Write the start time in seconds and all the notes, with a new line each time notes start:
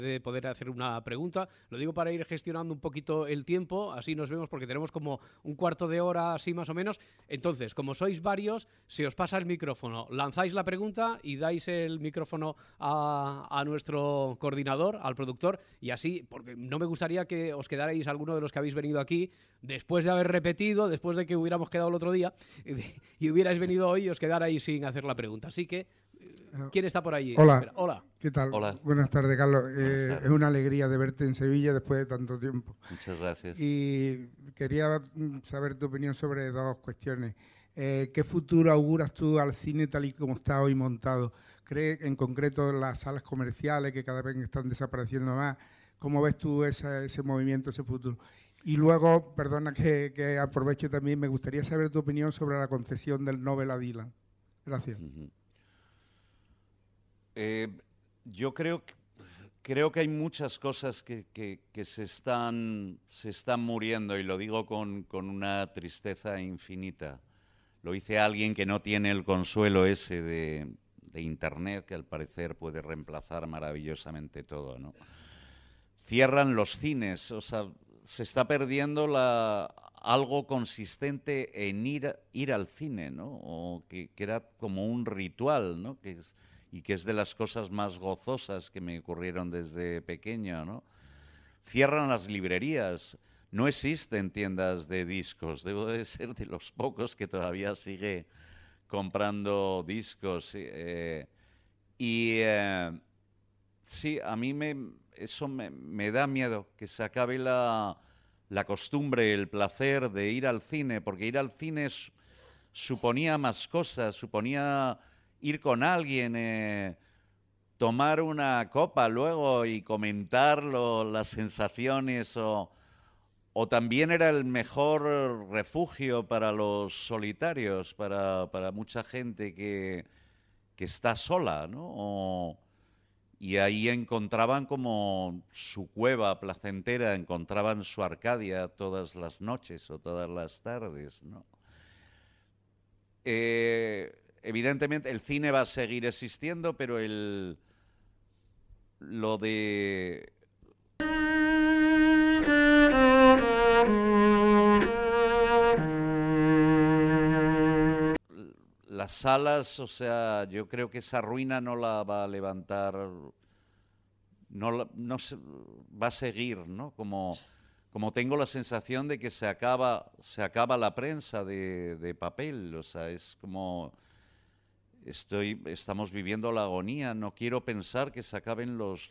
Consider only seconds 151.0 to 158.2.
151.00 D#4
152.45 D4
152.91 C4
153.39 A#3
153.86 G#3
154.84 A#3
155.77 D#3